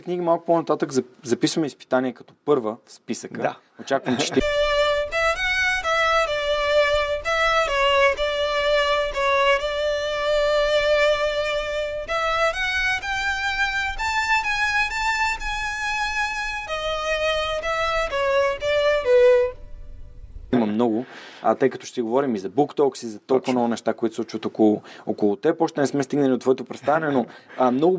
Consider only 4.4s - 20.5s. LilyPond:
\new Staff \with { instrumentName = "violin" } { \time 4/4 \tempo 4 = 127 d''4. e''8 fis''4 e''4 | d''2 e''4 cis''4 | d''2 cis''4 d''4~ | d''1~ |
d''16 e''4 fis''4 g''4.~ g''16~ | g''16 a''4 gis''4 a''4 gis''8.~ | gis''2 dis''2 | e''4 cis''4 d''4 b'4 | }